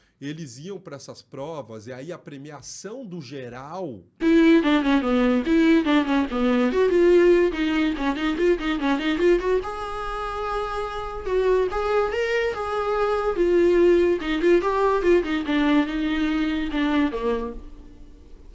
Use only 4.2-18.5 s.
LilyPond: \new Staff \with { instrumentName = "viola" } { \time 4/4 \tempo 4 = 144 e'4 d'8 cis'8 b4 e'4 | d'8 cis'8 b4 fis'8 f'4. | dis'4 cis'8 dis'8 f'8 dis'8 cis'8 dis'8 | f'8 fis'8 gis'2.~ |
gis'4 fis'4 gis'4 ais'4 | gis'2 f'2 | dis'8 f'8 g'4 f'8 dis'8 d'4 | dis'2 d'4 ais4 | }